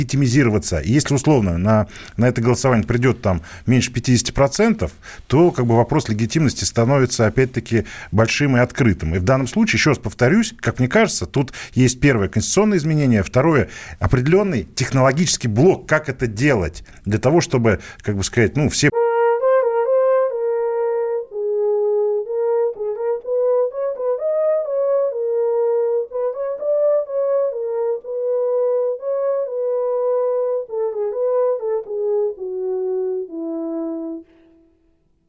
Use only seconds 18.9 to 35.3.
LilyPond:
\new Staff \with { instrumentName = "horn" } { \time 4/4 \tempo 4 = 125 ais'4 c''8 ais'8 c''4 ais'4~ | ais'4 gis'2 ais'4 | gis'8 ais'8 b'4 cis''8 b'8 dis''4 | cis''4 ais'2 b'8 cis''8 |
d''4 cis''4 ais'4 b'4~ | b'4 cis''4 b'2~ | b'8 a'8 gis'8 b'4 a'8 gis'4 | fis'2 e'2 | }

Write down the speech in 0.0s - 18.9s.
легитимизироваться. И если условно на, на это голосование придет там меньше 50%, то как бы вопрос легитимности становится опять-таки большим и открытым. И в данном случае, еще раз повторюсь, как мне кажется, тут есть первое конституционное изменение, второе определенный технологический блок, как это делать, для того, чтобы, как бы сказать, ну, все